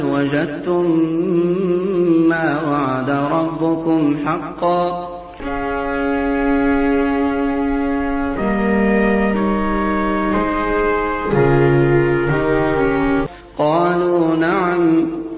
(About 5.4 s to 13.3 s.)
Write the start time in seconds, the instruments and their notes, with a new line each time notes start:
5.40 double bass C#4, viola C#4, violin G#4, trumpet F5
8.36 double bass G3, viola A#3, violin A#4, trumpet D#5
9.34 viola D#4, trumpet C#5
10.31 double bass G#3, violin G#4, trumpet C5
11.32 double bass C#3, viola F4, trumpet A#4
12.29 double bass D#3, viola D#4, violin G4
12.76 viola C#4